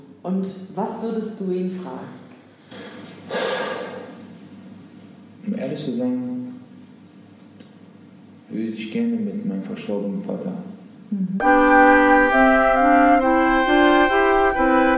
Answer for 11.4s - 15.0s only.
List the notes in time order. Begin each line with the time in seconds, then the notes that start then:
11.40 B3 D4 G4 G5
12.30 C4 E5
12.75 D4 F5
13.19 E4 C5 G5
13.65 D4 F4
14.09 E4 G4
14.54 C4 E4 B4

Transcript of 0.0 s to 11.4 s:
Und was würdest du ihn fragen? Um ehrlich zu sein, würde ich gerne mit meinem verstorbenen Vater mhm.